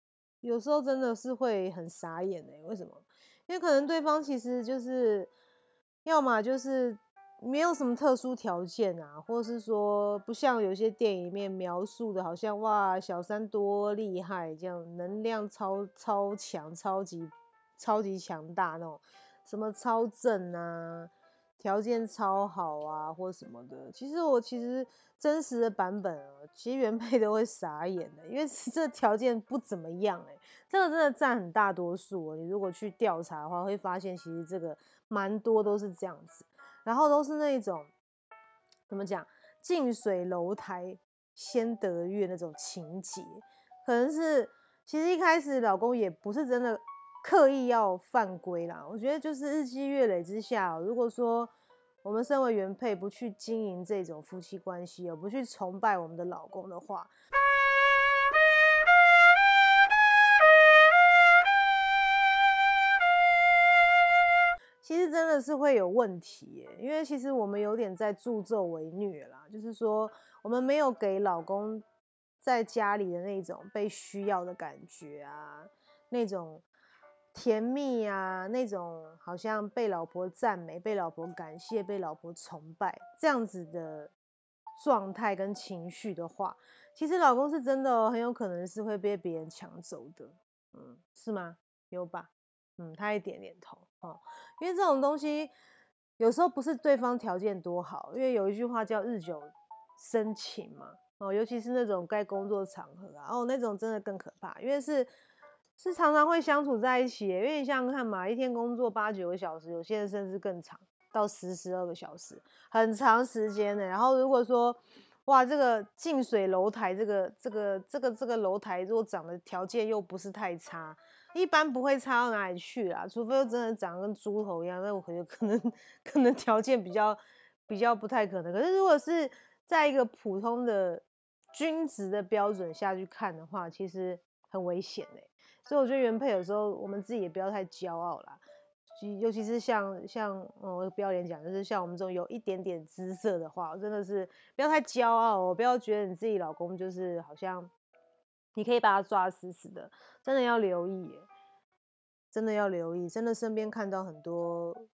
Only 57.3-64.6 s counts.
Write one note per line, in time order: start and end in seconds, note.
57.33 58.32 C#5
58.32 58.84 D#5
58.86 59.35 F5
59.35 59.87 G5
59.89 60.40 G#5
60.40 60.91 D#5
60.91 61.43 F5
61.44 62.99 G5
63.00 64.55 F5